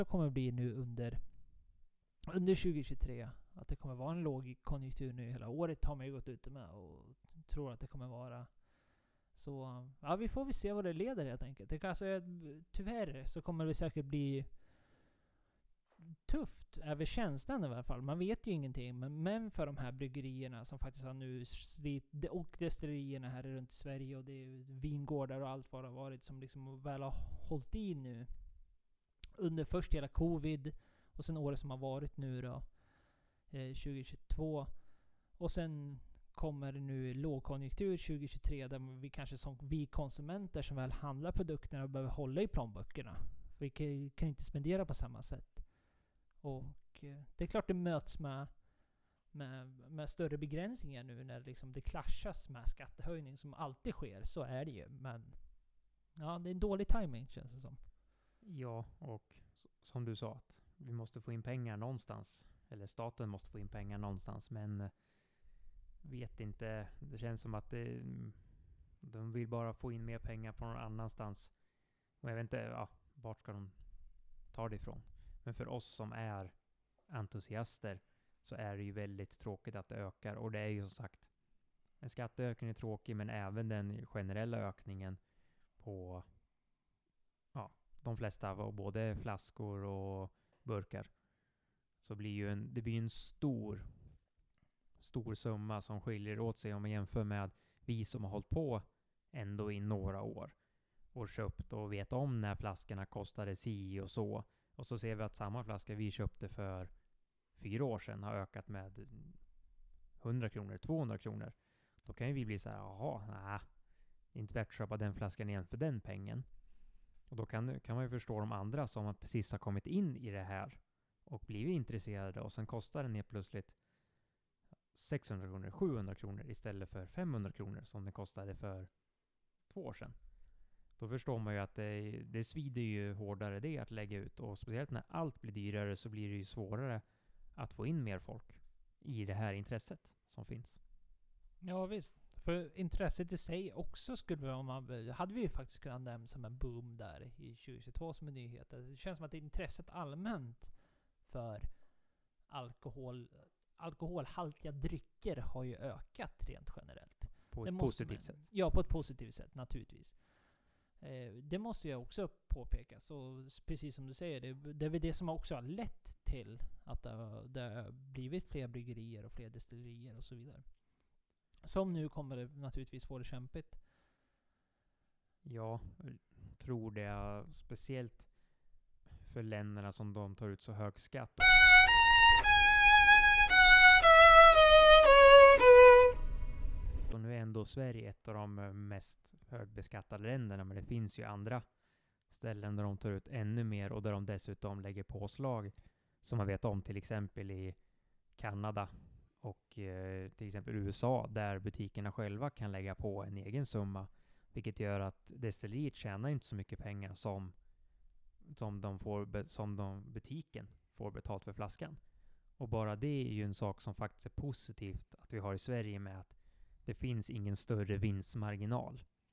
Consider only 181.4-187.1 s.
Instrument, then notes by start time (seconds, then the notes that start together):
violin
181.40 F#5
181.87 A#5
182.43 G#5
183.49 F#5
184.02 E5
184.54 D#5
185.05 C#5
185.59 B4